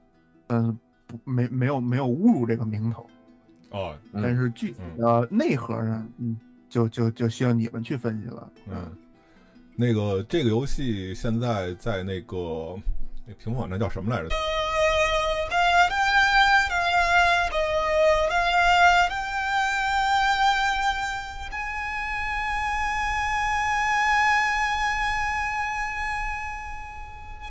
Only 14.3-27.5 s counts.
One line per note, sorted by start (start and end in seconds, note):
14.30 15.48 D#5
15.50 15.90 F5
15.90 16.69 G5
16.69 17.49 F5
17.51 18.30 D#5
18.30 19.09 F5
19.09 21.49 G5
21.51 27.50 G#5